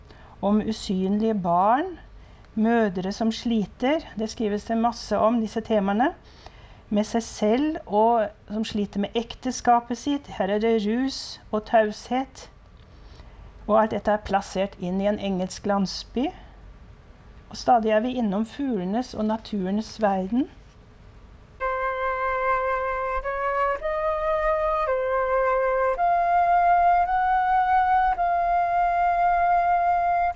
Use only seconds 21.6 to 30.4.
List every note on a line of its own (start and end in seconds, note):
21.60 23.22 C5
23.23 23.77 C#5
23.81 24.86 D#5
24.86 25.95 C5
25.96 27.05 F5
27.05 28.15 F#5
28.16 30.34 F5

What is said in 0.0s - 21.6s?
om usynlige barn, mødre som sliter. Det skrives det masse om disse temaene. Med seg selv og som sliter med ekteskapet sitt. Her er det rus og taushet. Og alt dette er plassert inn i en engelsk landsby. Og stadig er vi innom fuglenes og naturens verden.